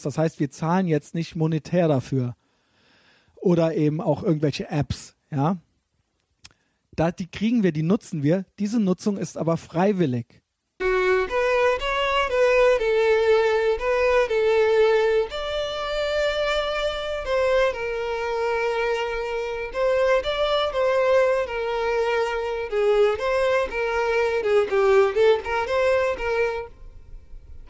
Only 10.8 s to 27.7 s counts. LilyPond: \new Staff \with { instrumentName = "violin" } { \time 4/4 \tempo 4 = 121 fis'4 b'4 cis''4 b'4 | a'2 b'4 a'4~ | a'4 d''2.~ | d''4 c''4 ais'2~ |
ais'2 c''4 d''4 | c''4. ais'2~ ais'8 | gis'4 c''4 ais'4. gis'8 | g'4 a'8 ais'8 c''4 ais'4 | }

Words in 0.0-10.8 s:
Das heißt, wir zahlen jetzt nicht monetär dafür. Oder eben auch irgendwelche Apps, ja. Da, die kriegen wir, die nutzen wir. Diese Nutzung ist aber freiwillig.